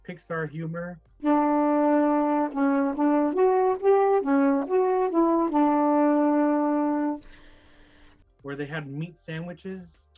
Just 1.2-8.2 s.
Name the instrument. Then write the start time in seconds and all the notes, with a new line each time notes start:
saxophone
1.20 D4
2.51 C#4
2.94 D4
3.33 F#4
3.79 G4
4.21 C#4
4.67 F#4
5.10 E4
5.49 D4